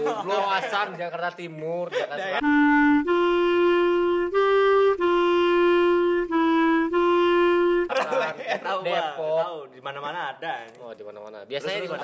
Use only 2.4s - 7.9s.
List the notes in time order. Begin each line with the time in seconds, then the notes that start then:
2.41 D4
3.04 F4
4.31 G4
4.98 F4
6.28 E4
6.90 F4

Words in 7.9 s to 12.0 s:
Selatan, Tahu Bang, Depok. tahu di mana-mana ada. Oh, di mana-mana. Biasanya Biasanya di mana?